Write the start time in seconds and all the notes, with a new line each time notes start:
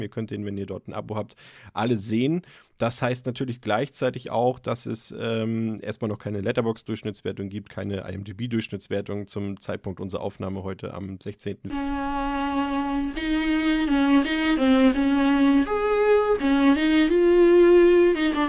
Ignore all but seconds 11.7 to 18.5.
11.70 C#4
13.16 D#4
13.87 C#4
14.24 D#4
14.57 C4
14.94 C#4
15.66 G#4
16.40 C#4
16.76 D#4
17.08 F4
18.15 D#4
18.34 D4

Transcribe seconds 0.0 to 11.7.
Ihr könnt den, wenn ihr dort ein Abo habt, alle sehen. Das heißt natürlich gleichzeitig auch, dass es ähm, erstmal noch keine Letterbox-Durchschnittswertung gibt, keine IMDb-Durchschnittswertung zum Zeitpunkt unserer Aufnahme heute am 16.